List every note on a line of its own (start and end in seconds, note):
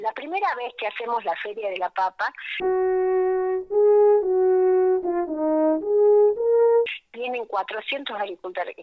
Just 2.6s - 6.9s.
2.60 3.65 F#4
3.70 4.21 G#4
4.21 5.02 F#4
5.03 5.27 F4
5.27 5.80 D#4
5.81 6.35 G#4
6.36 6.86 A#4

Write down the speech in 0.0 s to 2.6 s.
La primera vez que hacemos la Feria de la Papa,